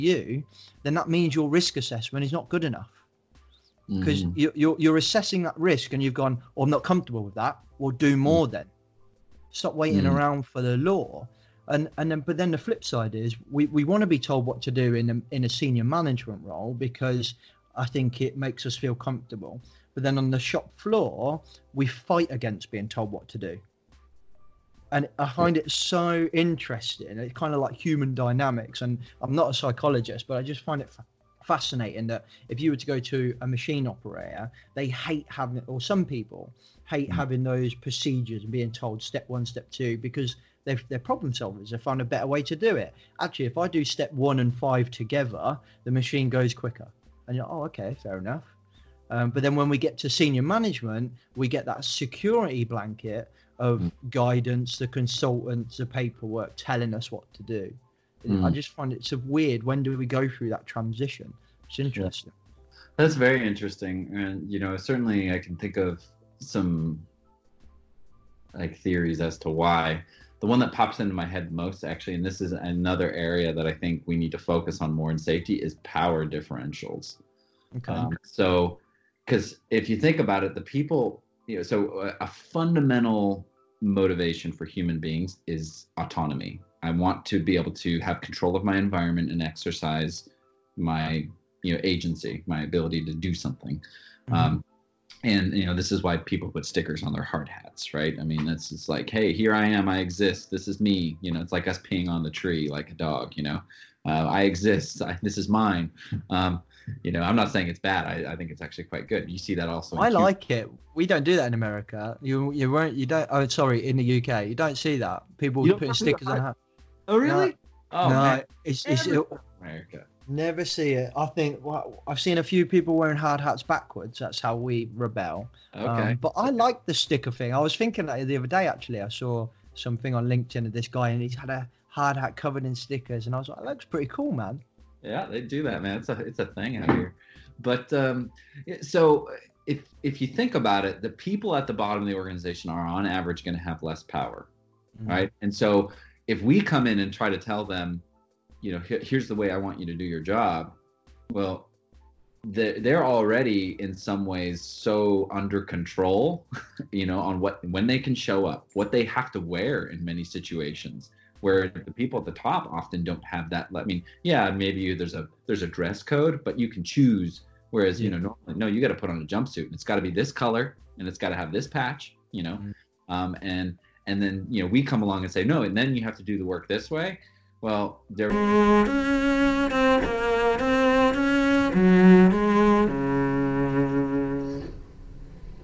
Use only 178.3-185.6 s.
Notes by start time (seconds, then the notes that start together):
178.30 G#3
178.86 C#4
179.71 C4
180.04 A#3
180.59 C4
181.14 C#4
181.73 F#3
182.31 G#3
182.87 C#3